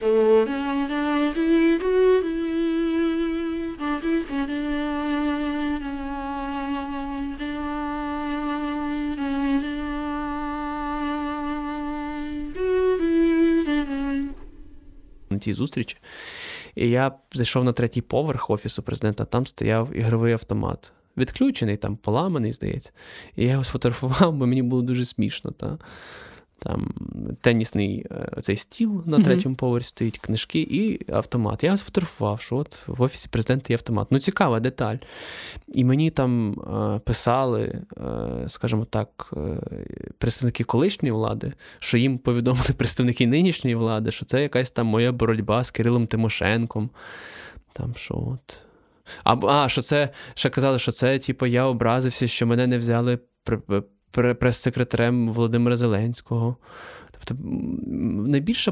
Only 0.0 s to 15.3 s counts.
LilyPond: \new Staff \with { instrumentName = "viola" } { \time 4/4 \tempo 4 = 134 a4 cis'4 d'4 e'4 | fis'4 e'2.~ | e'8 d'8 e'8 cis'8 d'2~ | d'4 cis'2.~ |
cis'8 d'2.~ d'8~ | d'8 cis'4 d'2~ d'8~ | d'1 | fis'4 e'4. d'8 cis'4 | }